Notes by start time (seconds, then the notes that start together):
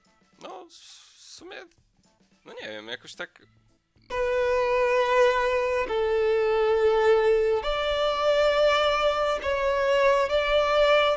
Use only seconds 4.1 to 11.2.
4.10 B4
5.88 A4
7.63 D5
9.42 C#5
10.29 D5